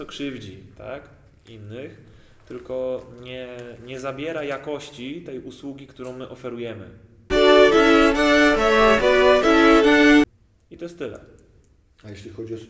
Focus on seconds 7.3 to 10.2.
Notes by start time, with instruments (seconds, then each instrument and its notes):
7.30 cello D4, viola F#4, violin A4 D5
7.71 cello C#4, viola E4, violin E5
8.13 cello D4, viola A4, violin D5 F#5
8.55 cello A3, violin C#5 E5
8.78 viola G4
8.99 cello B3, viola F#4, violin B4 D5
9.41 cello C#4, viola E4, violin A4 E5
9.83 viola D4, cello D4, violin F#5